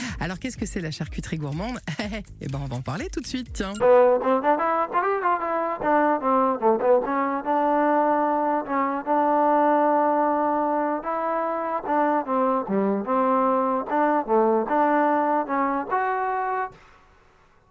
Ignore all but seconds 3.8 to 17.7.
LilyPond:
\new Staff \with { instrumentName = "trombone" } { \time 4/4 \tempo 4 = 149 b4 c'8 d'8 e'8. f'16 g'8 f'8 | e'4 d'4 c'4 a8 b8 | cis'4 d'2. | cis'4 d'2.~ |
d'2 e'2 | d'4 c'4 g4 c'4~ | c'4 d'4 a4 d'4~ | d'4 cis'4 fis'2 | }